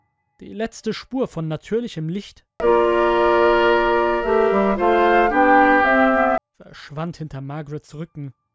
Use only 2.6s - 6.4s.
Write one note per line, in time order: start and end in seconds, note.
2.60 4.23 A#3
2.60 4.24 F4
2.60 4.76 A#4
2.60 4.22 D5
4.22 4.51 A3
4.22 4.75 G4
4.22 4.76 E5
4.51 4.78 G3
4.75 5.31 A3
4.75 5.28 F4
4.75 5.30 C5
4.75 5.33 F5
5.28 5.83 B3
5.28 5.82 D4
5.28 6.38 G4
5.28 5.84 G5
5.83 6.37 C4
5.83 6.13 C4
5.83 6.38 E5
6.13 6.38 B3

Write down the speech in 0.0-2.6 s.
Die letzte Spur von natürlichem Licht